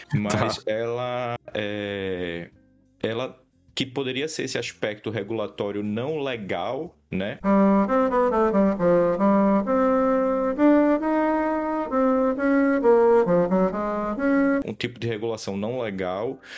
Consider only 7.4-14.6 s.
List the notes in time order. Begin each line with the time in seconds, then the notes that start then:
7.43 G3
7.87 C4
8.10 B3
8.30 A3
8.52 G3
8.78 F3
9.18 G3
9.65 C4
10.56 D4
11.00 D#4
11.90 C4
12.36 C#4
12.82 A#3
13.25 F3
13.49 F#3
13.71 G#3
14.16 C#4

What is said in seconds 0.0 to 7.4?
mas tá. ela é, ela que poderia ser esse aspecto regulatório não legal, né?